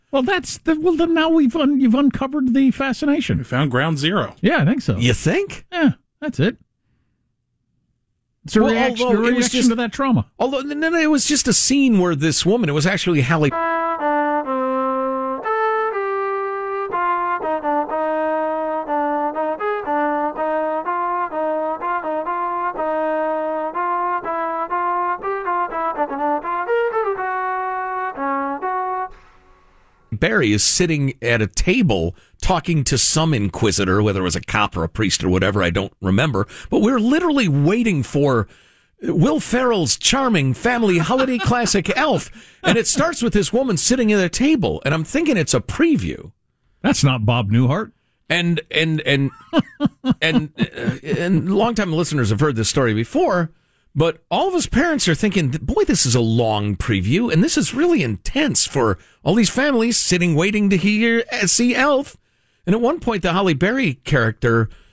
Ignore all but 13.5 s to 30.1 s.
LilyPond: \new Staff \with { instrumentName = "trombone" } { \time 4/4 \tempo 4 = 123 e'4 d'4 c'2 | a'4 g'2 f'4 | dis'8 d'8 dis'2 d'4 | dis'8 gis'8 d'4 dis'4 f'4 |
dis'4 f'8 dis'8 f'4 dis'4~ | dis'4 f'4 e'4 f'4 | g'8 f'8 e'8 d'16 cis'16 d'8 f'8 ais'8 a'16 g'16 | fis'2 cis'4 fis'4 | }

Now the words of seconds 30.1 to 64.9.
Berry, is sitting at a table talking to some inquisitor, whether it was a cop or a priest or whatever, I don't remember. But we are literally waiting for Will Ferrell's charming family holiday classic Elf, and it starts with this woman sitting at a table, and I'm thinking it's a preview. That's not Bob Newhart. and and and and uh, and longtime listeners have heard this story before but all of us parents are thinking boy this is a long preview and this is really intense for all these families sitting waiting to hear uh, see elf and at one point the Halle Berry character